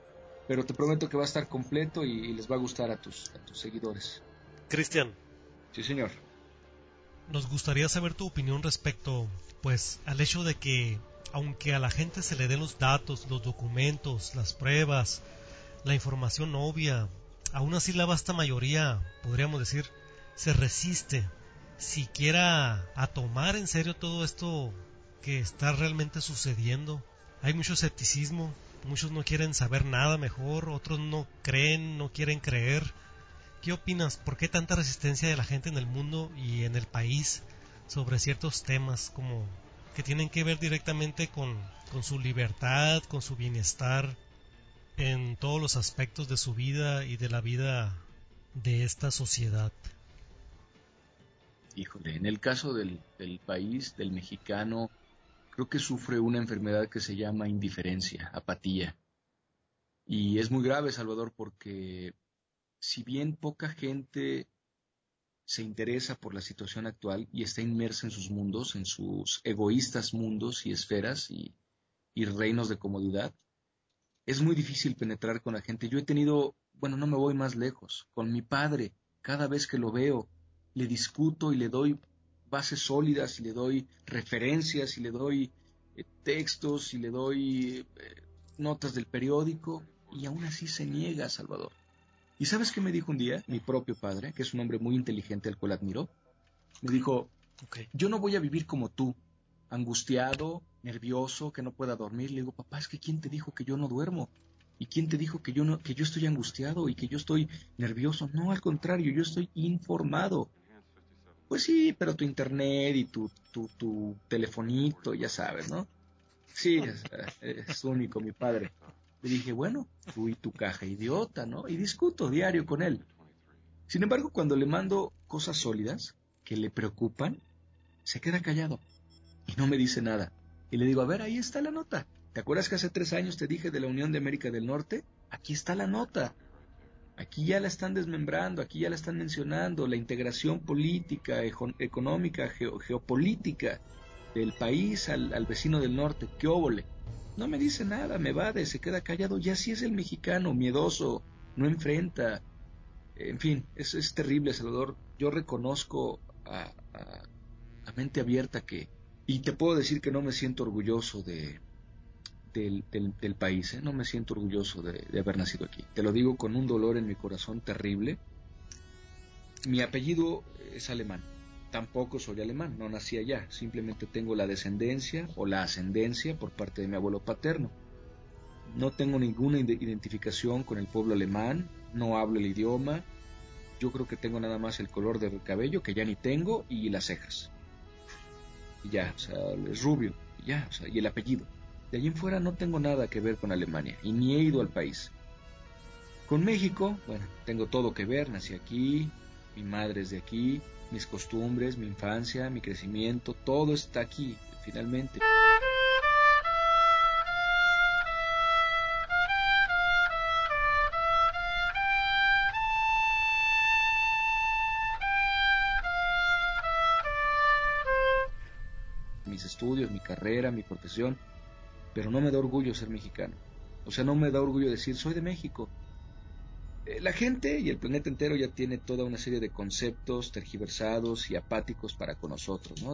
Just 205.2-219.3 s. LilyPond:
\new Staff \with { instrumentName = "oboe" } { \time 4/4 \tempo 4 = 147 a'4 c''4 d''4 e''4~ | e''4 f''2 e''4~ | e''4. f''8 g''4 f''4 | e''4 d''4 e''4 f''4 |
g''2 a''2~ | a''1 | g''2 f''2 | e''4 d''2 c''4 | }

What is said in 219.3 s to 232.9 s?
mis estudios, mi carrera, mi profesión, pero no me da orgullo ser mexicano. O sea, no me da orgullo decir, soy de México. Eh, la gente y el planeta entero ya tiene toda una serie de conceptos tergiversados y apáticos para con nosotros, ¿no?